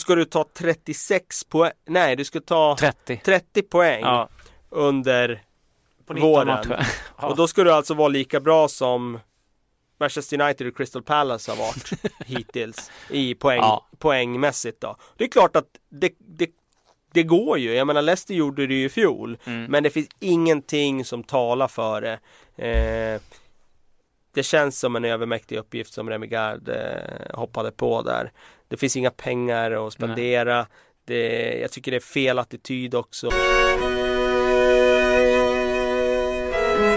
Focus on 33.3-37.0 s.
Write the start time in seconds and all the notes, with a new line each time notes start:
33.30 A#3 F#4 C#5 F#5
33.76 B3 B4 D#5
36.50 A#3 G#4 E5
36.77 G#3